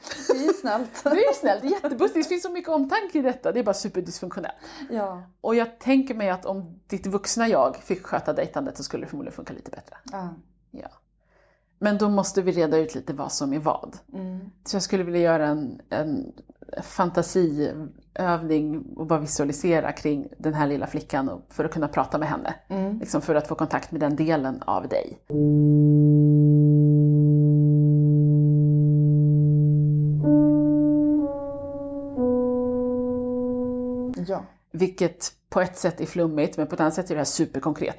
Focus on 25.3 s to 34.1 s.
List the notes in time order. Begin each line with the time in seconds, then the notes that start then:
25.30 D3
30.23 D4
31.17 C#4
32.16 B3